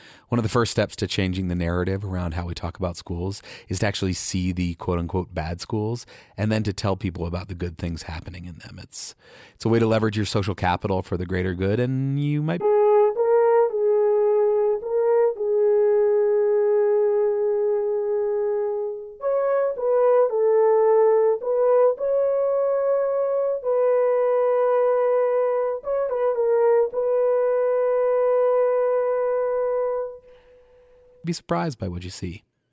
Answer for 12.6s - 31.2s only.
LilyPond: \new Staff \with { instrumentName = "horn" } { \time 4/4 \tempo 4 = 109 gis'4 ais'4 gis'2 | ais'4 gis'2.~ | gis'1 | cis''4 b'4 a'2 |
b'4 cis''2. | b'1 | cis''8 b'8 ais'4 b'2~ | b'1 | }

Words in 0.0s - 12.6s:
One of the first steps to changing the narrative around how we talk about schools is to actually see the quote unquote bad schools and then to tell people about the good things happening in them. It's, it's a way to leverage your social capital for the greater good, and you might